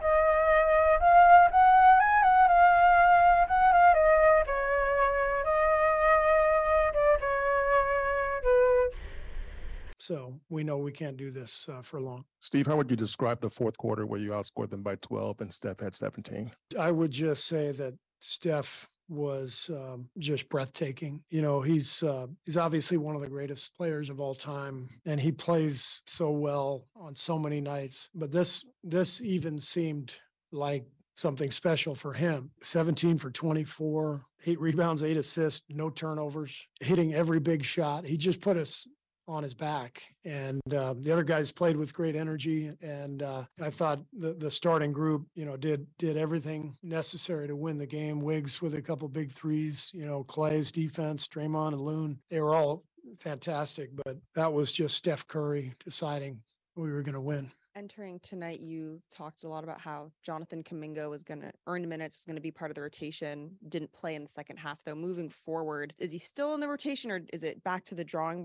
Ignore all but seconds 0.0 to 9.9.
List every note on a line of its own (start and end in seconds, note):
0.00 0.99 D#5
0.99 1.49 F5
1.51 1.99 F#5
1.99 2.23 G#5
2.23 2.47 F#5
2.47 3.47 F5
3.48 3.72 F#5
3.72 3.94 F5
3.94 4.43 D#5
4.46 5.44 C#5
5.44 6.93 D#5
6.93 7.18 D5
7.20 8.42 C#5
8.42 8.92 B4